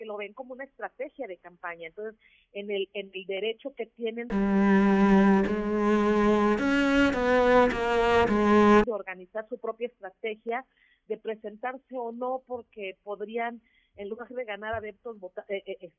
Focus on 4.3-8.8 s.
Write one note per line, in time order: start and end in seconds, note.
4.30 5.43 G3
5.46 6.58 G#3
6.58 7.13 C#4
7.13 7.70 B3
7.71 8.28 A#3
8.28 8.84 G#3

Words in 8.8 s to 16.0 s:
de organizar su propia estrategia, de presentarse o no, porque podrían, en lugar de ganar adeptos, eh, eh,